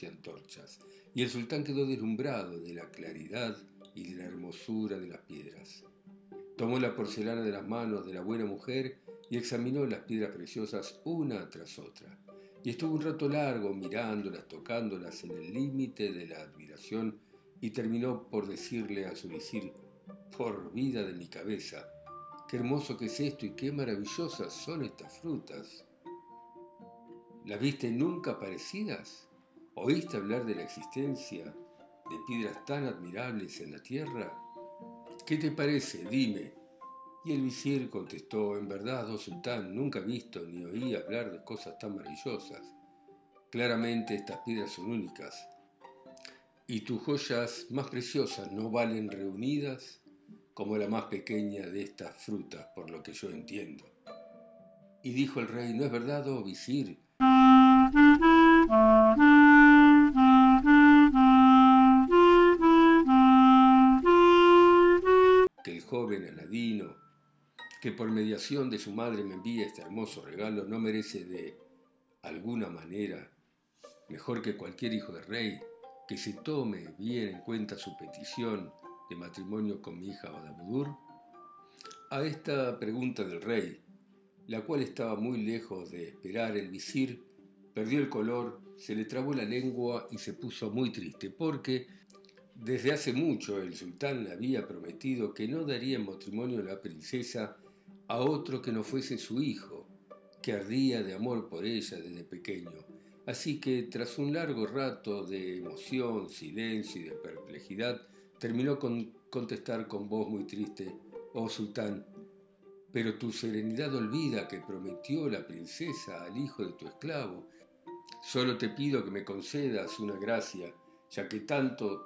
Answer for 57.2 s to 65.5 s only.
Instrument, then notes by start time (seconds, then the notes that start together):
clarinet
57.20 C4
57.92 D4
58.19 E4
58.67 A3
59.16 D4
60.12 C4
60.62 D4
61.11 C4
62.08 F4
62.58 E4
63.04 C4
64.02 F4
65.02 F#4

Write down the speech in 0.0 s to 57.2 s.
y antorchas, y el sultán quedó deslumbrado de la claridad y de la hermosura de las piedras. Tomó la porcelana de las manos de la buena mujer y examinó las piedras preciosas una tras otra, y estuvo un rato largo mirándolas, tocándolas en el límite de la admiración, y terminó por decirle a su visir, por vida de mi cabeza, qué hermoso que es esto y qué maravillosas son estas frutas. ¿Las viste nunca parecidas? ¿Oíste hablar de la existencia de piedras tan admirables en la tierra? ¿Qué te parece? Dime. Y el visir contestó, en verdad, oh sultán, nunca he visto ni oí hablar de cosas tan maravillosas. Claramente estas piedras son únicas. Y tus joyas más preciosas no valen reunidas como la más pequeña de estas frutas, por lo que yo entiendo. Y dijo el rey, ¿no es verdad, oh visir,